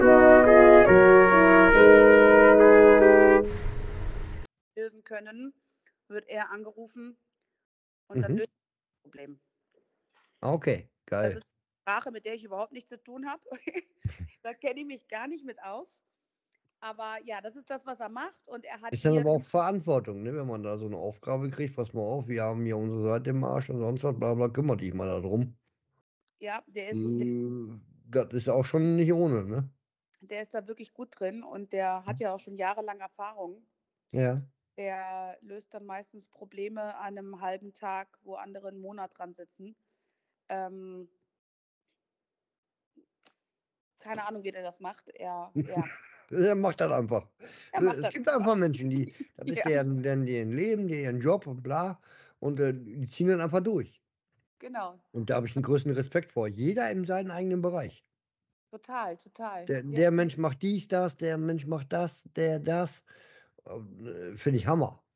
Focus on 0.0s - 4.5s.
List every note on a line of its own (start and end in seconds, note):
0.00 0.86 B3
0.00 0.44 D#4
0.00 0.43 F#4
0.00 0.84 D#5
0.45 0.85 F4
0.45 0.86 G#4
0.84 1.73 F#3
0.84 1.28 F#4
0.84 2.58 A#4
0.84 1.70 C#5
1.31 1.72 E4
1.72 3.45 G#3
1.72 3.43 D#4
1.72 3.46 B4
2.59 3.00 G#4
3.00 3.43 G4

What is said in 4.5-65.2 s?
lösen können, wird er angerufen und dann Mhm. löst er das Problem. Okay, Das geil. ist eine Sprache, mit der ich überhaupt nichts zu tun habe. da kenne ich mich gar nicht mit aus. Aber ja, das ist das, was er macht. Und er hat Ist dann aber auch Verantwortung, ne? wenn man da so eine Aufgabe kriegt, pass mal auf, wir haben hier unsere Seite im Arsch und sonst was, bla bla, kümmere dich mal darum. ja, der ist, Äh, Das ist auch schon nicht ohne, ne? der ist da wirklich gut drin und der hat ja auch schon jahrelang Erfahrung. Ja. Der löst dann meistens Probleme an einem halben Tag, wo andere einen Monat dran sitzen. Ähm, keine Ahnung, wie der das macht. Er, ja, Er macht das einfach. er macht es das. gibt einfach Menschen, die, das ist Ja. deren, deren, deren Leben, deren Job und bla. Und äh, die ziehen dann einfach durch. Genau, Und da habe ich den größten Respekt vor. Jeder in seinem eigenen Bereich. total, total. Der, Ja. der Mensch macht dies, das, der Mensch macht das, der das. Äh, Finde ich Hammer.